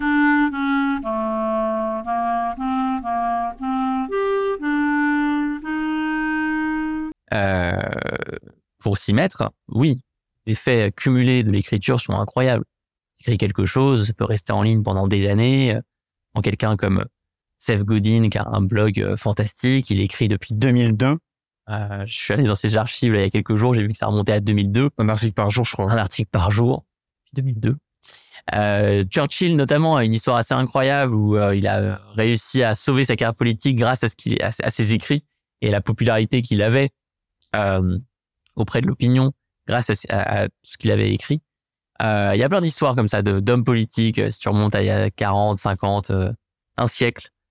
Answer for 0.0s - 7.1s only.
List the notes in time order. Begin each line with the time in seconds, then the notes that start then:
0.00 D4
0.50 C#4
1.02 A3
2.04 A#3
2.56 C4
3.02 A#3
3.59 C4
4.08 G4
4.58 D4
5.61 D#4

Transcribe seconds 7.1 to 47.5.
euh, pour s'y mettre, oui, les effets cumulés de l'écriture sont incroyables. Écrire quelque chose, ça peut rester en ligne pendant des années. En quelqu'un comme Seth Godin, qui a un blog euh, fantastique, il écrit depuis 2002. Euh, je suis allé dans ses archives là, il y a quelques jours, j'ai vu que ça remontait à 2002, un article par jour je crois un article par jour, depuis 2002. Euh, Churchill notamment a une histoire assez incroyable où euh, il a réussi à sauver sa carrière politique grâce à ce qu'il à, à ses écrits et la popularité qu'il avait euh, auprès de l'opinion grâce à, à- à ce qu'il avait écrit. Euh, Il y a plein d'histoires comme ça de d'hommes politiques, si tu remontes à il y a 40, 50, euh, un siècle